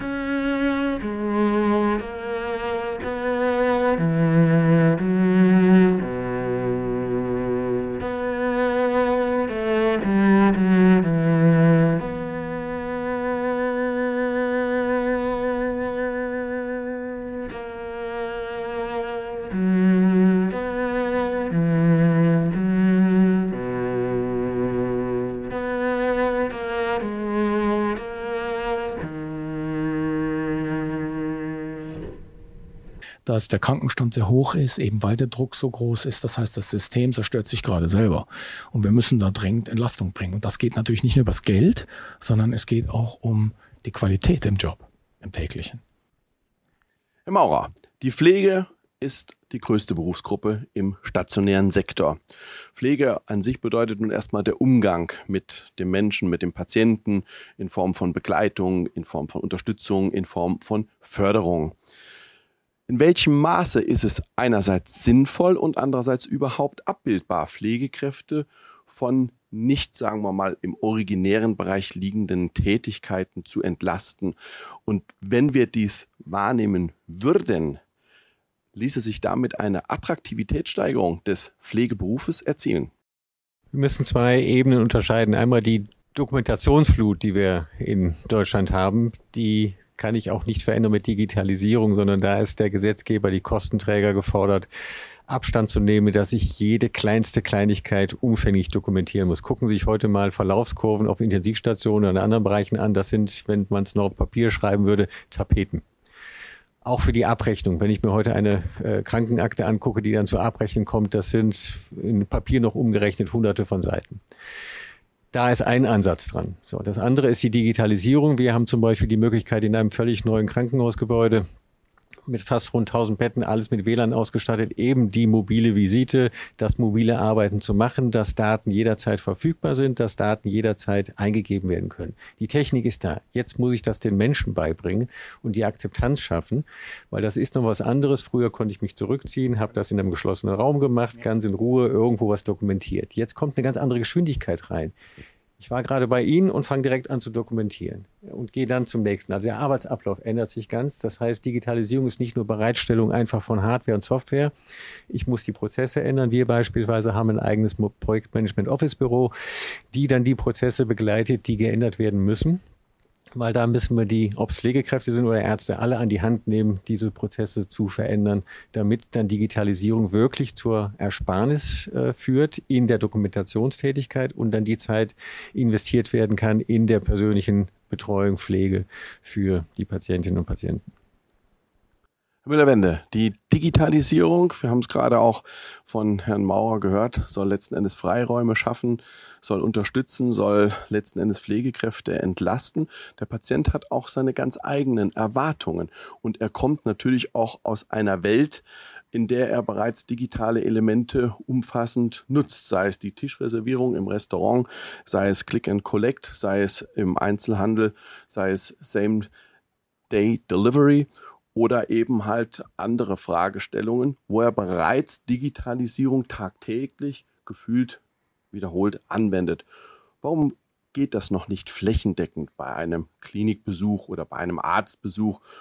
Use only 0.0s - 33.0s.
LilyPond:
\new Staff \with { instrumentName = "cello" } { \time 4/4 \tempo 4 = 60 cis'4 gis4 ais4 b4 | e4 fis4 b,2 | b4. a8 g8 fis8 e4 | b1~ |
b4. ais2 fis8~ | fis8 b4 e4 fis4 b,8~ | b,4. b4 ais8 gis4 | ais4 dis2. | }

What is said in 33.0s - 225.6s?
dass der Krankenstand sehr hoch ist, eben weil der Druck so groß ist. Das heißt, das System zerstört sich gerade selber. Und wir müssen da dringend Entlastung bringen. Und das geht natürlich nicht nur über das Geld, sondern es geht auch um die Qualität im Job, im täglichen. Herr Maurer, die Pflege ist die größte Berufsgruppe im stationären Sektor. Pflege an sich bedeutet nun erstmal der Umgang mit dem Menschen, mit dem Patienten in Form von Begleitung, in Form von Unterstützung, in Form von Förderung. In welchem Maße ist es einerseits sinnvoll und andererseits überhaupt abbildbar, Pflegekräfte von nicht, sagen wir mal, im originären Bereich liegenden Tätigkeiten zu entlasten? Und wenn wir dies wahrnehmen würden, ließe sich damit eine Attraktivitätssteigerung des Pflegeberufes erzielen? Wir müssen zwei Ebenen unterscheiden. Einmal die Dokumentationsflut, die wir in Deutschland haben, die kann ich auch nicht verändern mit Digitalisierung, sondern da ist der Gesetzgeber, die Kostenträger gefordert, Abstand zu nehmen, dass ich jede kleinste Kleinigkeit umfänglich dokumentieren muss. Gucken Sie sich heute mal Verlaufskurven auf Intensivstationen oder in anderen Bereichen an. Das sind, wenn man es noch auf Papier schreiben würde, Tapeten auch für die Abrechnung. Wenn ich mir heute eine äh, Krankenakte angucke, die dann zur Abrechnung kommt, das sind in Papier noch umgerechnet hunderte von Seiten. Da ist ein Ansatz dran. So, das andere ist die Digitalisierung. Wir haben zum Beispiel die Möglichkeit, in einem völlig neuen Krankenhausgebäude mit fast rund 1000 Betten, alles mit WLAN ausgestattet, eben die mobile Visite, das mobile Arbeiten zu machen, dass Daten jederzeit verfügbar sind, dass Daten jederzeit eingegeben werden können. Die Technik ist da. Jetzt muss ich das den Menschen beibringen und die Akzeptanz schaffen, weil das ist noch was anderes. Früher konnte ich mich zurückziehen, habe das in einem geschlossenen Raum gemacht, ganz in Ruhe irgendwo was dokumentiert. Jetzt kommt eine ganz andere Geschwindigkeit rein. Ich war gerade bei Ihnen und fange direkt an zu dokumentieren und gehe dann zum nächsten. Also der Arbeitsablauf ändert sich ganz. Das heißt, Digitalisierung ist nicht nur Bereitstellung einfach von Hardware und Software. Ich muss die Prozesse ändern. Wir beispielsweise haben ein eigenes Projektmanagement Office Büro, die dann die Prozesse begleitet, die geändert werden müssen weil da müssen wir die, ob es Pflegekräfte sind oder Ärzte, alle an die Hand nehmen, diese Prozesse zu verändern, damit dann Digitalisierung wirklich zur Ersparnis äh, führt in der Dokumentationstätigkeit und dann die Zeit investiert werden kann in der persönlichen Betreuung, Pflege für die Patientinnen und Patienten. Herr Müller-Wende, die Digitalisierung, wir haben es gerade auch von Herrn Maurer gehört, soll letzten Endes Freiräume schaffen, soll unterstützen, soll letzten Endes Pflegekräfte entlasten. Der Patient hat auch seine ganz eigenen Erwartungen. Und er kommt natürlich auch aus einer Welt, in der er bereits digitale Elemente umfassend nutzt, sei es die Tischreservierung im Restaurant, sei es Click and Collect, sei es im Einzelhandel, sei es Same Day Delivery oder eben halt andere Fragestellungen, wo er bereits Digitalisierung tagtäglich gefühlt wiederholt anwendet. Warum geht das noch nicht flächendeckend bei einem Klinikbesuch oder bei einem Arztbesuch